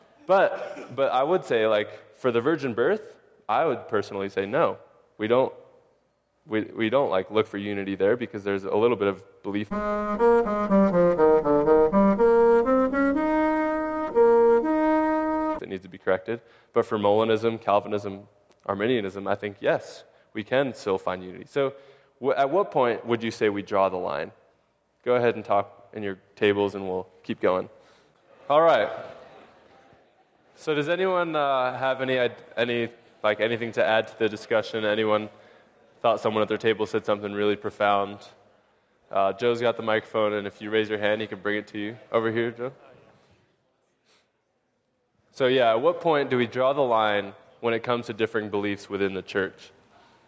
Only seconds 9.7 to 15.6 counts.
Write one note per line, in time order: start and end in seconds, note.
9.70 10.18 G#3
10.18 10.42 A#3
10.44 10.68 G#3
10.68 10.91 G3
10.91 11.16 F3
11.16 11.41 D#3
11.43 11.64 D3
11.64 11.89 D#3
11.91 12.16 G3
12.17 12.64 A#3
12.64 12.88 C4
12.91 13.14 C#4
13.14 14.12 D#4
14.14 14.61 A#3
14.61 15.59 D#4